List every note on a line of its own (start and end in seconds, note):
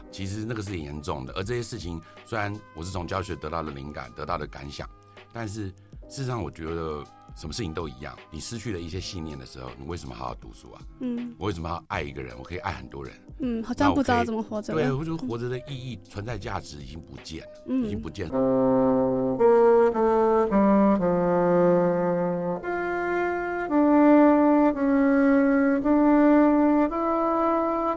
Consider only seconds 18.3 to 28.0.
18.30 19.37 C3
19.38 19.91 A#3
19.93 20.46 A3
20.50 20.98 G3
20.98 22.59 F3
22.62 23.69 F4
23.69 24.73 D4
24.73 25.80 C#4
25.82 26.89 D4
26.89 27.96 E4